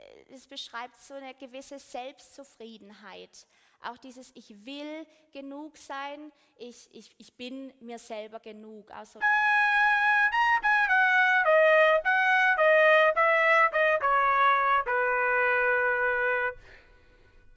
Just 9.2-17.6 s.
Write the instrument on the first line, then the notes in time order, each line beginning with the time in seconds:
trumpet
9.20 G#5
10.31 A#5
10.62 G#5
10.88 F#5
11.44 D#5
12.04 F#5
12.57 D#5
13.15 E5
13.72 D#5
14.01 C#5
14.86 B4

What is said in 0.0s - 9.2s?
es beschreibt so eine gewisse Selbstzufriedenheit. Auch dieses Ich will genug sein, ich, ich, ich bin mir selber genug, auch so